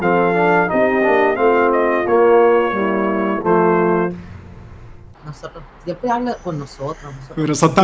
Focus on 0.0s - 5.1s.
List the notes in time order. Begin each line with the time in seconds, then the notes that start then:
0.00 F3 C4 A4 F5
0.33 D4
0.67 C4 D#4 G4 D#5
1.02 A#3 D4
1.35 A3 C4 F4 F5
1.72 D#5
2.05 A#3 C#5
2.71 G3 E4
3.41 F3 A3 F4 C5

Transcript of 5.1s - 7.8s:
nosotros, siempre hablo con nosotros. Pero eso está